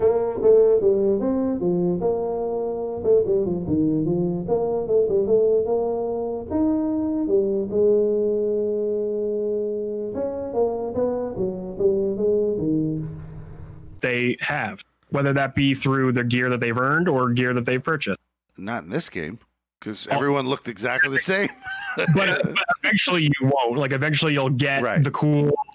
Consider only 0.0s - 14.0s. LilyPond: \new Staff \with { instrumentName = "tuba" } { \time 4/4 \tempo 4 = 148 ais4 a4 g4 c'4 | f4 ais2~ ais8 a8 | g8 f8 dis4 f4 ais4 | a8 g8 a4 ais2 |
dis'2 g4 gis4~ | gis1~ | gis4 cis'4 ais4 b4 | fis4 g4 gis4 dis4 | }